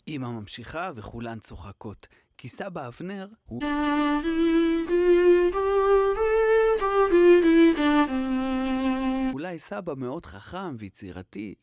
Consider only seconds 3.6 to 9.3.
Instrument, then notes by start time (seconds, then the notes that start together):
viola
3.60 D4
4.23 E4
4.88 F4
5.53 G4
6.15 A4
6.79 G4
7.10 F4
7.42 E4
7.77 D4
8.07 C4